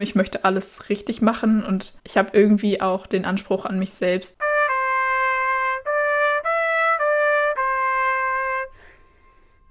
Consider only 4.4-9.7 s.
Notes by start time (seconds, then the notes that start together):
4.40 D5
4.68 C5
5.85 D5
6.44 E5
6.98 D5
7.56 C5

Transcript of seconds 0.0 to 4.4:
Ich möchte alles richtig machen und ich habe irgendwie auch den Anspruch an mich selbst,